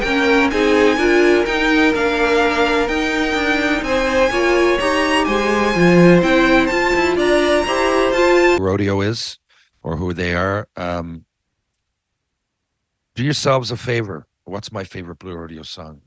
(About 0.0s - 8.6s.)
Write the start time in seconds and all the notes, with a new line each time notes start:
0.00 A#3 C#4 A#4 G5
0.50 C4 D#4 G#4 G#5
0.97 D4 F4 A#4
1.45 D#4 G5
1.94 A#3 D4 F5
2.87 D#4 G5
3.34 D4
3.82 C4 C5 G#5
4.30 A#3 F4 C#5
4.79 D#4 G4 A#5
5.24 G#3 C5 G#5
5.75 F3 F4
6.21 C4 E4 G5
6.66 F4 A5
6.95 E4
7.16 D4 D5 A#5
7.66 E4 G4 C5
8.12 F4 A5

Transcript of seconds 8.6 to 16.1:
Rodeo is or who they are, um, do yourselves a favor. What's my favorite Blue Rodeo song?